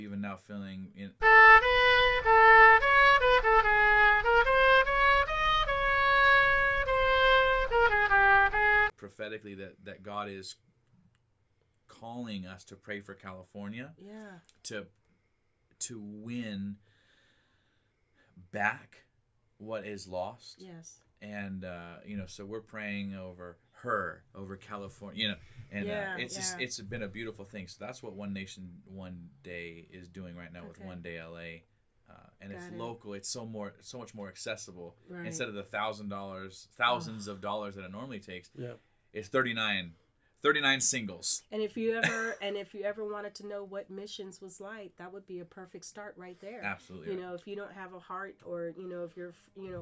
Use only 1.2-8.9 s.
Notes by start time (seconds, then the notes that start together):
1.22 A4
1.61 B4
2.24 A4
2.81 C#5
3.20 B4
3.43 A4
3.63 G#4
4.24 A#4
4.45 C5
4.85 C#5
5.27 D#5
5.66 C#5
6.86 C5
7.70 A#4
7.89 G#4
8.09 G4
8.52 G#4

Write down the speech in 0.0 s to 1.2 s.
even now feeling in,